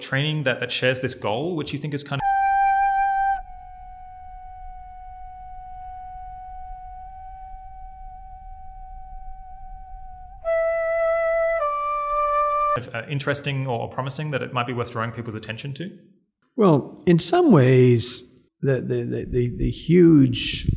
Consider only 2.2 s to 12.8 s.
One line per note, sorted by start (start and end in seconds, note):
2.20 3.37 G5
3.37 10.43 F#5
10.43 11.60 E5
11.60 12.76 D5